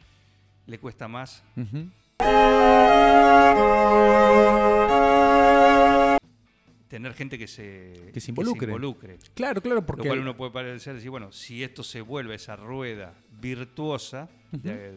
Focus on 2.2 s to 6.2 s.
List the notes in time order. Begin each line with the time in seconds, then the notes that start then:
2.20 C4 G#4 D#5 G#5
2.57 F#5
2.88 C#4 F5
3.21 C#5
3.53 G#3 C5 D#5
4.87 C#4 C#5 F5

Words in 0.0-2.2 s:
le cuesta más.